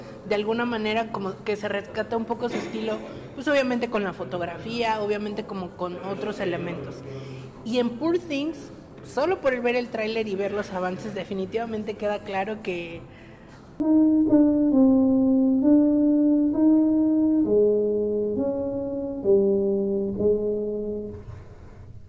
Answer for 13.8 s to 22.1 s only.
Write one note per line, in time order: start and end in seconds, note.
13.80 14.25 D#4
14.29 14.71 D4
14.71 15.61 C4
15.61 16.52 D4
16.53 17.44 D#4
17.45 18.36 G#3
18.36 19.23 C#4
19.23 20.14 G3
20.18 21.09 G#3